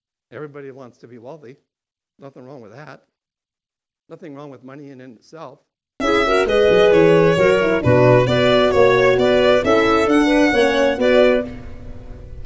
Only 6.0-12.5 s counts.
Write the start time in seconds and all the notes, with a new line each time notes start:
6.00 C#4 E4 G#4 E5
6.26 F#4 A#4
6.45 G#3 G#4 B4 D#5
6.69 F#3
6.92 E3 C#5
7.37 F#3 F#4 A#4
7.61 E4
7.81 B2 D4 F#4 B4
8.26 B3 F#4 B4 D5
8.71 A#3 C#5
9.17 B3 B4 D5
9.62 C#4 E4 A4 E5
10.06 D4 F#5
10.26 B4
10.52 A#3 C#4 C#5
10.97 B3 F#4 B4 D5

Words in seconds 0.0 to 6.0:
Everybody wants to be wealthy. Nothing wrong with that. Nothing wrong with money in itself,